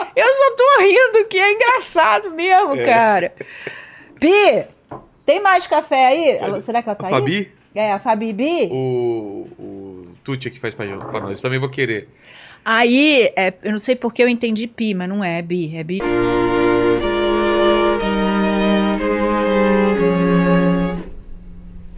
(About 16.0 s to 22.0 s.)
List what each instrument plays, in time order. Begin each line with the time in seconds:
16.00 cello A#2, viola D4, violin F4 A#4
16.99 cello G#3, viola F4, violin A#4 D5
17.99 cello G3, viola D#4, violin D#5
18.98 cello G#3, violin G#4 C5
19.46 cello G3
19.93 cello F3, viola C#4, violin C#5